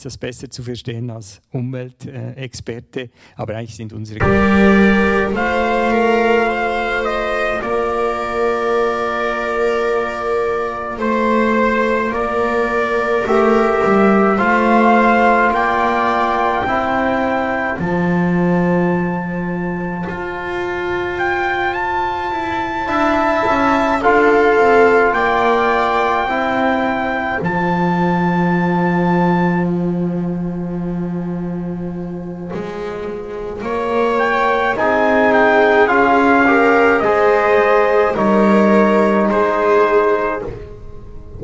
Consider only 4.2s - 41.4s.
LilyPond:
<<
  \new Staff \with { instrumentName = "trumpet" } { \time 4/4 \tempo 4 = 53 d''4 f''4. dis''8 d''4~ | d''2 c''4 d''4 | e''4 f''4 g''2 | a''2. g''8 a''8~ |
a''4. f''4 g''4.~ | g''8 a''2 gis''4.~ | gis''2~ gis''8 g''8 gis''8 g''8 | f''4 dis''4 cis''4 c''4 | }
  \new Staff \with { instrumentName = "viola" } { \time 4/4 ais'4 c''8 ais'8 c''4 ais'4~ | ais'2 c''4 ais'4~ | ais'4 c''4 d''4 c''4~ | c''1~ |
c''8 e''4 a'4 d''4 c''8~ | c''1~ | c''2 cis''4 gis'4~ | gis'8 ais'8 c''4 ais'4 gis'4 | }
  \new Staff \with { instrumentName = "trombone" } { \time 4/4 g'4 f'2.~ | f'1 | g'4 f'2 e'4 | f'1~ |
f'8 e'4 f'2 e'8~ | e'8 f'2.~ f'8~ | f'2. dis'4 | f'8 g'8 gis'4 dis'2 | }
  \new Staff \with { instrumentName = "double bass" } { \time 4/4 g4 a2 ais4~ | ais2 a4 ais4 | a8 g8 a4 ais4 c'4 | f2 f'2 |
e'8 d'8 cis'8 d'8 c'8 ais4 c'8~ | c'8 f2.~ f8~ | f4 gis4 ais4 c'4 | cis'4 gis4 g4 gis4 | }
>>